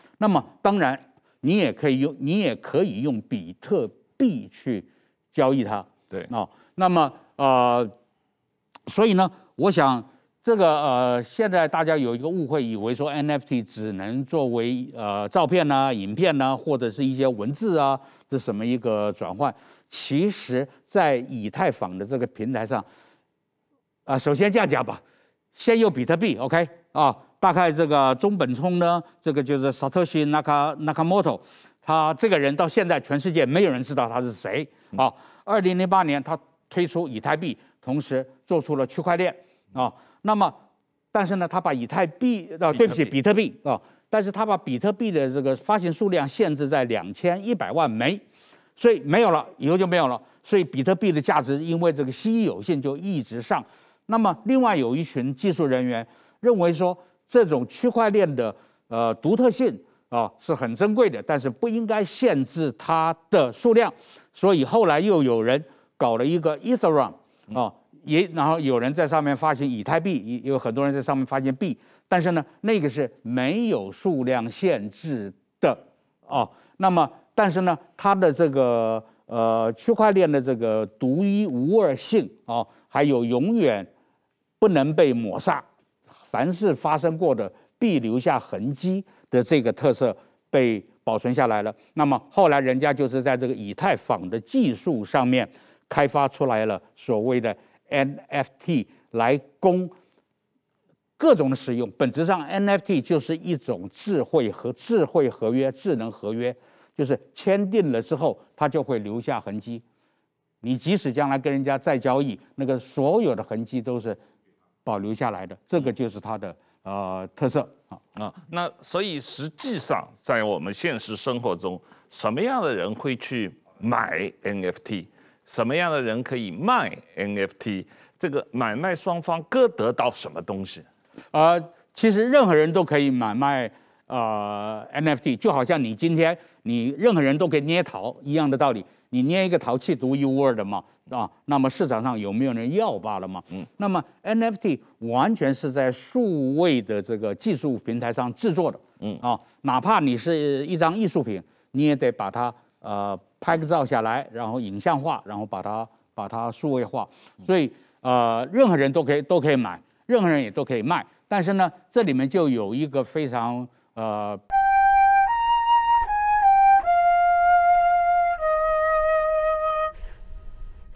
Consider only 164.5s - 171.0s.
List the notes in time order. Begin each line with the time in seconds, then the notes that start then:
164.50 G5
165.27 A#5
166.07 G#5
166.43 G5
166.83 F5
168.37 D#5